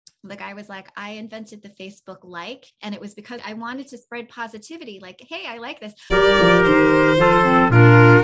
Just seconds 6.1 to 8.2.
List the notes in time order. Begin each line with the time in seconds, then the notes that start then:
6.10 G3 G4 A#4 D5
6.40 F3
6.63 D#3 C5
7.16 F3 F4 A4
7.43 C4
7.69 A#2 D4 F4 A#4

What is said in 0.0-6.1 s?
the guy was like, I invented the Facebook like, and it was because I wanted to spread positivity, like, hey, I like this.